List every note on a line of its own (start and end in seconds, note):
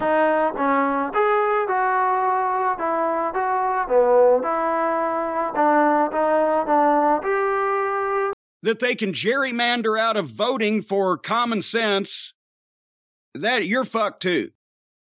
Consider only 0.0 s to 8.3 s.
0.00 0.53 D#4
0.57 1.12 C#4
1.14 1.67 G#4
1.67 2.78 F#4
2.78 3.33 E4
3.33 3.88 F#4
3.88 4.42 B3
4.42 5.54 E4
5.55 6.11 D4
6.12 6.66 D#4
6.66 7.22 D4
7.22 8.33 G4